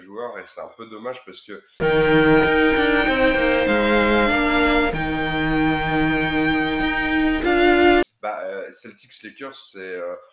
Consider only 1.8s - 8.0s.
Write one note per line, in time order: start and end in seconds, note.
1.80 2.43 D#3
1.80 4.26 D#4
1.80 3.05 A#4
1.80 3.66 G5
2.44 2.76 D#4
2.76 3.07 D4
3.07 3.34 C4
3.07 4.31 C5
3.34 3.66 A#3
3.66 4.30 G#3
3.66 4.91 F5
4.26 4.92 A#3
4.26 4.88 D4
4.26 8.03 A#4
4.92 6.79 D#3
4.92 7.43 D#4
4.92 7.44 G5
6.79 7.42 D#4
7.43 8.03 D4
7.43 8.03 F4
7.43 8.03 F5